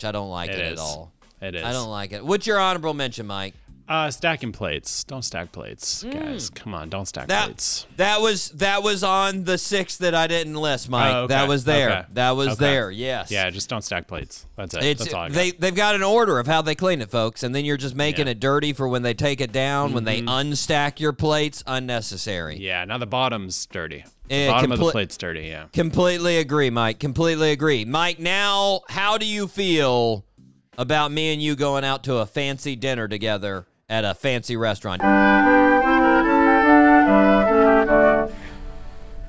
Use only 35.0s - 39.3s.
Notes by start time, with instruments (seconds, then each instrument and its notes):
35.00 bassoon G3, clarinet D4, oboe B4, flute G5
35.42 bassoon B3, oboe G4
35.80 bassoon C4, clarinet E4, oboe C5
36.03 oboe A#4
36.23 bassoon C#4, oboe A4, flute A5
36.45 flute G5
36.61 bassoon D4, clarinet D4, flute F#5
37.05 bassoon G3, oboe B4, flute E5
37.45 bassoon A3, clarinet C#4, oboe A4
37.65 oboe G4
37.85 bassoon D3, clarinet A3, oboe F#4, flute D5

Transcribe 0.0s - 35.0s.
I don't like it, It at all. It is. I don't like it. What's your honorable mention, Mike? Uh, stacking plates. Don't stack plates, guys. Come on, don't stack Mm. That plates. that was that was on the six that I didn't list, Mike. Oh, okay. That was there. Okay. That was Okay. there. Yes. Yeah, just don't stack plates. That's it. It's That's all I got. they they've got an order of how they clean it, folks, and then you're just making Yeah. it dirty for when they take it down. When they unstack your plates, unnecessary. yeah, now the bottom's dirty. The Eh, bottom of the plate's dirty. Yeah. Completely agree, Mike. Completely agree, Mike. Now, how do you feel about me and you going out to a fancy dinner together at a fancy restaurant?